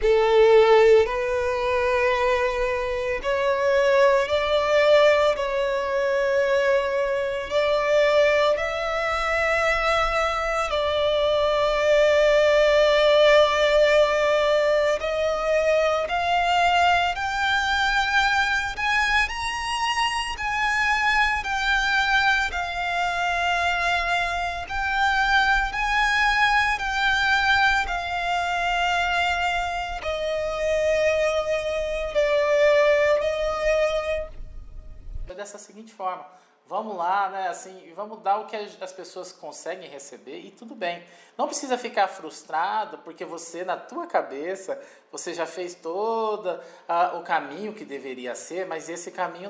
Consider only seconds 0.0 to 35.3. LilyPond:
\new Staff \with { instrumentName = "violin" } { \time 4/4 \tempo 4 = 56 a'4 b'2 cis''4 | d''4 cis''2 d''4 | e''2 d''2~ | d''2 dis''4 f''4 |
g''4. gis''8 ais''4 gis''4 | g''4 f''2 g''4 | gis''4 g''4 f''2 | dis''2 d''4 dis''4 | }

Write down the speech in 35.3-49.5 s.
é dessa seguinte forma: vamos lá, né? Assim, vamos dar o que as pessoas conseguem receber e tudo bem. Não precisa ficar frustrado porque você na tua cabeça você já fez todo o caminho que deveria ser, mas esse caminho